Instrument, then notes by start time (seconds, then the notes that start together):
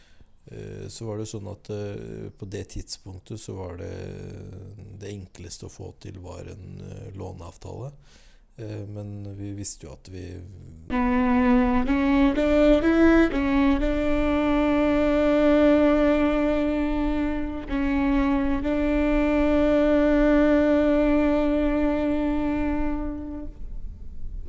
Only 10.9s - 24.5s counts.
viola
10.90 B3
11.86 C#4
12.35 D4
12.82 E4
13.31 C#4
13.79 D4
17.69 C#4
18.62 D4